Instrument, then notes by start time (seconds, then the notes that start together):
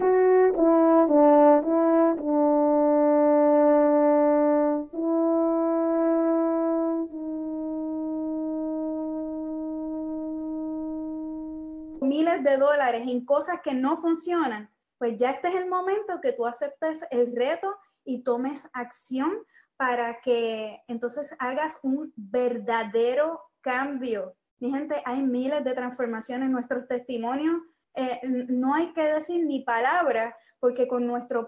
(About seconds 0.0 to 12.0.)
horn
0.00 F#4
0.56 E4
1.08 D4
1.62 E4
2.17 D4
4.93 E4
7.10 D#4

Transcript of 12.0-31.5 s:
miles de dólares en cosas que no funcionan, pues ya este es el momento que tú aceptes el reto y tomes acción para que entonces hagas un verdadero cambio. Mi gente, hay miles de transformaciones en nuestros testimonios. Eh, no hay que decir ni palabra, porque con nuestro